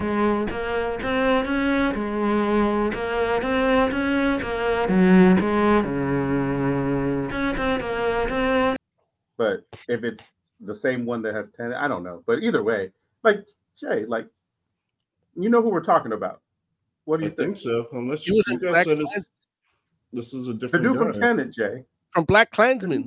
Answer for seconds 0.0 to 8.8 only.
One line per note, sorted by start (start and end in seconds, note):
0.00 0.47 G#3
0.50 0.99 A#3
1.02 1.45 C4
1.45 1.94 C#4
1.94 2.91 G#3
2.94 3.42 A#3
3.42 3.90 C4
3.91 4.39 C#4
4.42 4.88 A#3
4.88 5.37 F#3
5.39 5.84 G#3
5.84 7.30 C#3
7.31 7.55 C#4
7.57 7.80 C4
7.80 8.28 A#3
8.29 8.76 C4